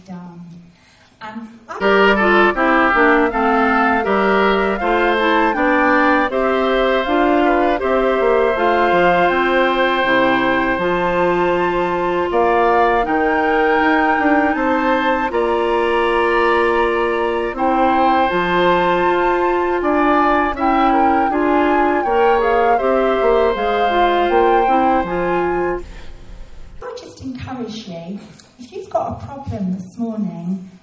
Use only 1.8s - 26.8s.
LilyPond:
<<
  \new Staff \with { instrumentName = "flute" } { \time 4/4 \tempo 4 = 80 d''4 e''4 f''4 e''4 | f''8 a''8 g''4 e''4 f''4 | e''4 f''4 g''2 | a''2 f''4 g''4~ |
g''4 a''4 ais''2~ | ais''4 g''4 a''2 | gis''4 g''4 gis''4 g''8 f''8 | e''4 f''4 g''4 gis''4 | }
  \new Staff \with { instrumentName = "oboe" } { \time 4/4 ais'8 a'8 g'4 a'4 ais'4 | c''4 d''4 c''4. b'8 | c''1~ | c''2 d''4 ais'4~ |
ais'4 c''4 d''2~ | d''4 c''2. | d''4 e''8 ais'8 gis'4 cis''4 | c''1 | }
  \new Staff \with { instrumentName = "clarinet" } { \time 4/4 g'8 f'8 e'8 d'8 c'4 g'4 | f'8 e'8 d'4 g'4 f'4 | g'4 f'2 e'4 | f'2. dis'4~ |
dis'2 f'2~ | f'4 e'4 f'2~ | f'4 e'4 f'4 ais'8 gis'8 | g'4 gis'8 f'4 e'8 f'4 | }
  \new Staff \with { instrumentName = "bassoon" } { \time 4/4 g4 c'8 ais8 a4 g4 | a4 b4 c'4 d'4 | c'8 ais8 a8 f8 c'4 c4 | f2 ais4 dis4 |
dis'8 d'8 c'4 ais2~ | ais4 c'4 f4 f'4 | d'4 cis'4 d'4 ais4 | c'8 ais8 gis4 ais8 c'8 f4 | }
>>